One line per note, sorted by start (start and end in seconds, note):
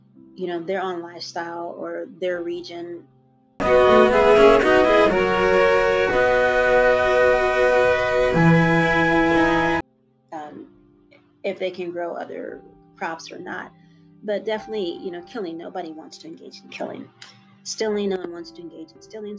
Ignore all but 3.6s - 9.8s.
3.60 3.87 B3
3.60 4.36 B3
3.60 4.12 F#4
3.60 4.10 D#5
3.87 4.12 A3
4.11 4.36 G#3
4.11 4.61 G#4
4.11 4.60 E5
4.36 4.61 A#3
4.36 4.61 C#4
4.61 5.08 B3
4.61 4.85 D#4
4.61 4.86 F#4
4.61 5.11 D#5
4.85 5.09 E4
4.85 5.11 G#4
5.08 6.07 F#3
5.08 8.32 F#4
5.08 6.10 A#4
5.08 6.10 C#5
6.11 8.34 B3
6.11 9.81 B4
6.11 8.34 D#5
8.33 8.81 E3
8.33 9.81 E4
8.33 9.81 G#5
8.81 9.31 E4
9.34 9.81 D#4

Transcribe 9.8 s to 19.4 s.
um, if they can grow other crops or not. But definitely, you know, killing. Nobody wants to engage in killing. Stealing. No one wants to engage in stealing.